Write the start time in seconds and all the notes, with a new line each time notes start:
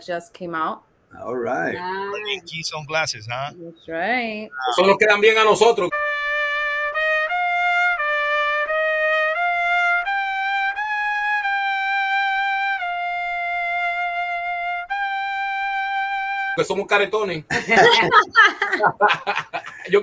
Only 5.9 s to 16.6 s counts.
5.91 D5
6.93 D#5
7.28 F5
7.97 D5
8.66 D#5
9.34 F5
10.05 G5
10.75 G#5
11.42 G5
12.78 F5
14.89 G5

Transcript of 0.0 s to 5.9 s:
just came out. All right. Key sunglasses, ¿ah? That's right. Eso nos quedan bien a nosotros,